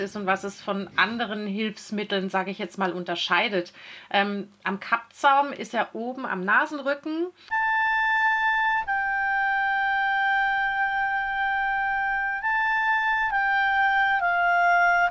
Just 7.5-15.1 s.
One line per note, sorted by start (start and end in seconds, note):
7.50 8.84 A5
8.86 12.42 G5
12.42 13.31 A5
13.31 14.20 G5
14.20 15.10 F5